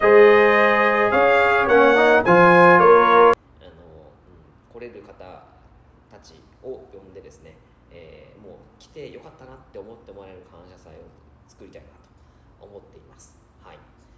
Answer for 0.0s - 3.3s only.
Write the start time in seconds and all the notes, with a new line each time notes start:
0.00 G#3 G#4 C5 D#5
1.11 C#4 C#5 F5
1.66 A#3 C#4 F#5
1.96 D#4
2.24 F3 F4 C5 G#5
2.79 A#3 A#4 C#5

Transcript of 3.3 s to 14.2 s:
あの、うん、来れる方たちを呼んでですね、えー、もう来てよかったなって思ってもらえる感謝祭を作りたいなと思っています。はい。